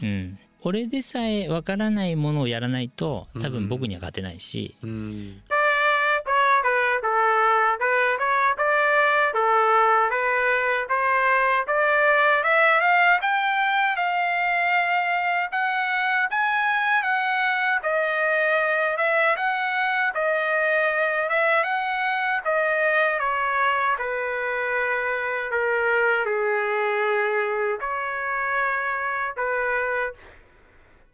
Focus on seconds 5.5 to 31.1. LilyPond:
\new Staff \with { instrumentName = "trumpet" } { \time 4/4 \tempo 4 = 78 d''4 cis''8 b'8 a'4 b'8 cis''8 | d''4 a'4 b'4 c''4 | d''4 e''8 f''8 g''4 f''4~ | f''4 fis''4 gis''4 fis''4 |
dis''4. e''8 fis''4 dis''4~ | dis''8 e''8 fis''4 dis''4 cis''4 | b'2 ais'4 gis'4~ | gis'4 cis''2 b'4 | }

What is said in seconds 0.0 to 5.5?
うん俺でさえわからないものをやらないと多分僕には勝てないし、うん。